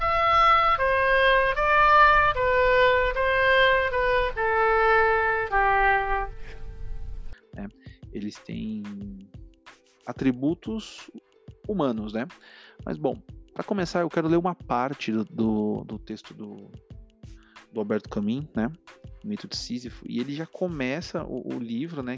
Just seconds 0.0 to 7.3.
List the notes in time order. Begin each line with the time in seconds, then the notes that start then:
0.00 E5
0.78 C5
1.55 D5
2.35 B4
3.14 C5
3.91 B4
4.36 A4
5.50 G4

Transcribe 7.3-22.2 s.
né? Eles têm atributos humanos, né? Mas bom, para começar, eu quero ler uma parte do, do, do texto do, do Alberto Camus, né? Mito de Sísifo, e ele já começa o, o, livro, né?